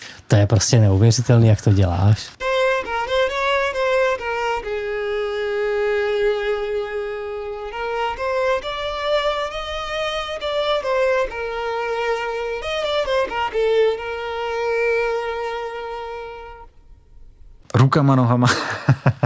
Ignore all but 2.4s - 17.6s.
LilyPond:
\new Staff \with { instrumentName = "violin" } { \time 4/4 \tempo 4 = 135 c''4 ais'8 c''8 cis''4 c''4 | ais'4 gis'2.~ | gis'1 | ais'4 c''4 d''2 |
dis''2 d''4 c''4 | ais'2. dis''8 d''8 | c''8 ais'8 a'4 ais'2~ | ais'1 | }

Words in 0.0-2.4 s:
To je prostě neuvěřitelný, jak to děláš.